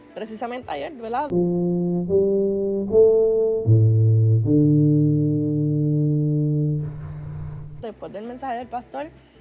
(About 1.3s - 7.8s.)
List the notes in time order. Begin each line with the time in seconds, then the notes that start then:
1.30 F3
2.08 G3
2.90 A3
3.65 A2
4.44 D3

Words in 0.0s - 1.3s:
precisamente ayer, ¿verdad?